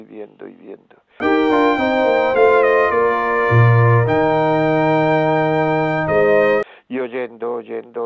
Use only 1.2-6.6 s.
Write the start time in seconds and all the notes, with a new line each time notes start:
1.20 D#4 G4 A#4 G5
1.50 D4 F4
1.77 C4 D#4 C5
2.04 A#3
2.34 A3 F4 F5
2.62 D#5
2.90 A#3 A#4 D5
3.50 A#2
4.05 D#3 D#4 G5
6.06 G#3 C5 D#5